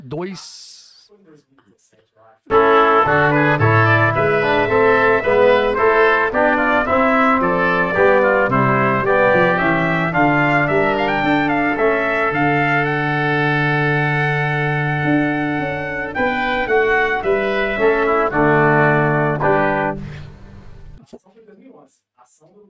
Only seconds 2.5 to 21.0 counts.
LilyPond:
<<
  \new Staff \with { instrumentName = "trumpet" } { \time 4/4 \tempo 4 = 110 a'4. b'8 cis''8 d''8 e''4~ | e''2 c''4 d''4 | e''4 d''2 c''4 | d''4 e''4 f''4 e''8 f''16 g''16~ |
g''8 f''8 e''4 f''4 fis''4~ | fis''1~ | fis''4 g''4 fis''4 e''4~ | e''4 d''2 b'4 | }
  \new Staff \with { instrumentName = "oboe" } { \time 4/4 e'4 fis'8 gis'8 a'4 b'4 | a'4 b'4 a'4 g'8 f'8 | e'4 a'4 g'8 f'8 e'4 | g'2 f'4 ais'4 |
a'1~ | a'1~ | a'4 b'4 fis'4 b'4 | a'8 e'8 fis'2 g'4 | }
  \new Staff \with { instrumentName = "trombone" } { \time 4/4 cis'4 d'4 e'4. d'8 | c'4 b4 e'4 d'4 | c'2 b4 g4 | b4 cis'4 d'2~ |
d'4 cis'4 d'2~ | d'1~ | d'1 | cis'4 a2 d'4 | }
  \new Staff \with { instrumentName = "tuba" } { \time 4/4 a4 d4 a,4 gis4 | a4 gis4 a4 b4 | c'4 f4 g4 c4 | g8 f8 e4 d4 g4 |
d'4 a4 d2~ | d2. d'4 | cis'4 b4 a4 g4 | a4 d2 g4 | }
>>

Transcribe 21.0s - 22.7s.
A ação foi em 2011. A ação do...